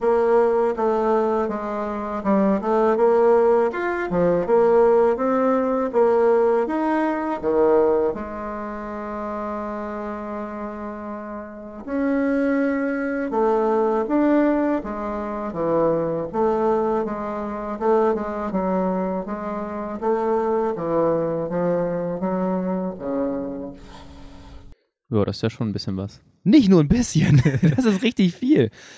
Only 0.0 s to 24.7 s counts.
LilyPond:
\new Staff \with { instrumentName = "bassoon" } { \time 4/4 \tempo 4 = 81 ais4 a4 gis4 g8 a8 | ais4 f'8 f8 ais4 c'4 | ais4 dis'4 dis4 gis4~ | gis1 |
cis'2 a4 d'4 | gis4 e4 a4 gis4 | a8 gis8 fis4 gis4 a4 | e4 f4 fis4 cis4 | }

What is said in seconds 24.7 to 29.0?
Ja, das ist ja schon ein bisschen was. Nicht nur ein bisschen. das ist richtig viel.